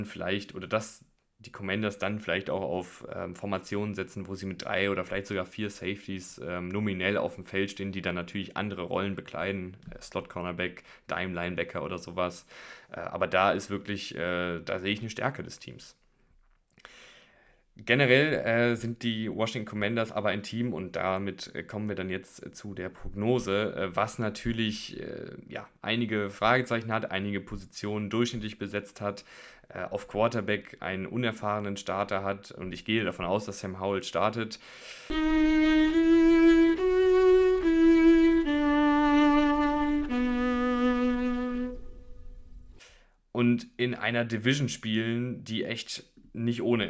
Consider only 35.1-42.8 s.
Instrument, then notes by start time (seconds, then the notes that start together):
viola
35.10 D#4
35.91 E4
36.78 F#4
37.62 E4
38.44 D4
40.08 B3